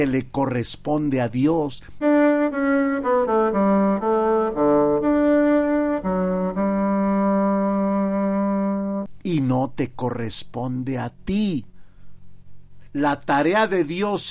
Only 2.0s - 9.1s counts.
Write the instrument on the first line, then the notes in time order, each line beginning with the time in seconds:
bassoon
2.00 D4
2.51 C#4
3.03 B3
3.26 A3
3.52 G3
4.00 A3
4.55 D3
5.00 D4
6.03 F#3
6.54 G3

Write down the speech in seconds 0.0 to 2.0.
le corresponde a Dios